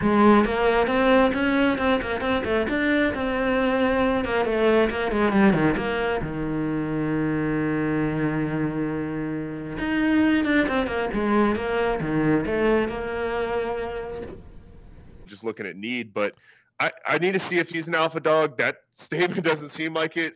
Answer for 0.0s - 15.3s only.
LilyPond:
\new Staff \with { instrumentName = "cello" } { \time 4/4 \tempo 4 = 135 gis4 ais4 c'4 cis'4 | c'8 ais8 c'8 a8 d'4 c'4~ | c'4. ais8 a4 ais8 gis8 | g8 dis8 ais4 dis2~ |
dis1~ | dis2 dis'4. d'8 | c'8 ais8 gis4 ais4 dis4 | a4 ais2. | }